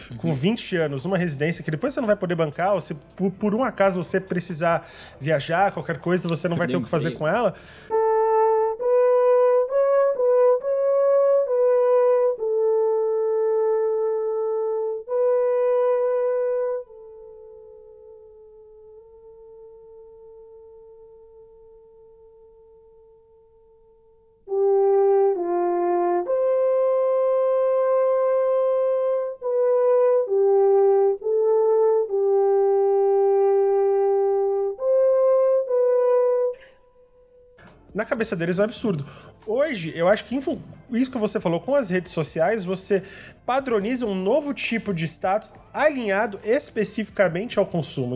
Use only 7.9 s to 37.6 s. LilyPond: \new Staff \with { instrumentName = "horn" } { \time 4/4 \tempo 4 = 67 a'4 b'4 cis''8 b'8 cis''4 | b'4 a'2. | b'2 a'2~ | a'1~ |
a'2~ a'8 g'4 f'8~ | f'8 c''2.~ c''8 | b'4 g'4 a'4 g'4~ | g'2 c''4 b'4 | }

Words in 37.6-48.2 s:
Na cabeça deles é um absurdo. Hoje, eu acho que isso que você falou, com as redes sociais, você padroniza um novo tipo de status alinhado especificamente ao consumo.